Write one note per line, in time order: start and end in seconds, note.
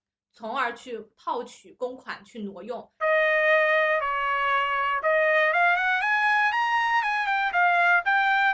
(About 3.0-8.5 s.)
3.00 4.00 D#5
4.00 5.01 C#5
5.02 5.53 D#5
5.53 5.76 F5
5.76 6.01 F#5
6.01 6.52 G#5
6.52 7.02 A#5
7.02 7.26 G#5
7.26 7.51 G5
7.52 8.03 F5
8.05 8.54 G5